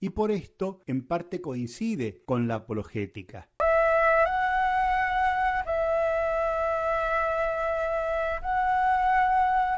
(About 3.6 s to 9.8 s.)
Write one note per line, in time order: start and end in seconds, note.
3.60 4.25 E5
4.25 5.63 F#5
5.65 8.41 E5
8.42 9.78 F#5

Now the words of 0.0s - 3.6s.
y por esto en parte coincide con la apologética.